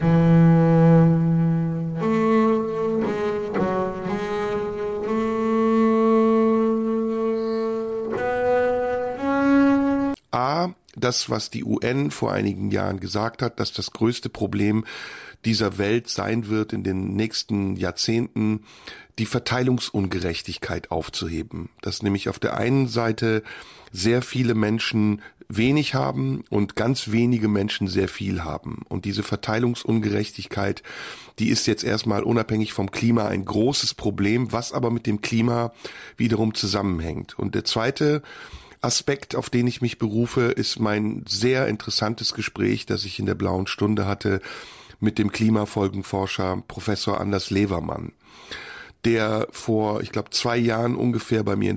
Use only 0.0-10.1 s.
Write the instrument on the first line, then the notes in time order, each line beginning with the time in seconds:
double bass
0.00 E3
2.01 A3
3.05 G#3
3.58 F#3
4.08 G#3
5.07 A3
8.16 B3
9.17 C#4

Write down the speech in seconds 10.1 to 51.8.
A, das, was die UN vor einigen Jahren gesagt hat, dass das größte Problem dieser Welt sein wird in den nächsten Jahrzehnten, die Verteilungsungerechtigkeit aufzuheben. Dass nämlich auf der einen Seite sehr viele Menschen wenig haben und ganz wenige Menschen sehr viel haben. Und diese Verteilungsungerechtigkeit, die ist jetzt erstmal unabhängig vom Klima ein großes Problem, was aber mit dem Klima wiederum zusammenhängt. Und der zweite Aspekt, auf den ich mich berufe, ist mein sehr interessantes Gespräch, das ich in der blauen Stunde hatte mit dem Klimafolgenforscher Professor Anders Levermann, der vor, ich glaube, zwei Jahren ungefähr bei mir in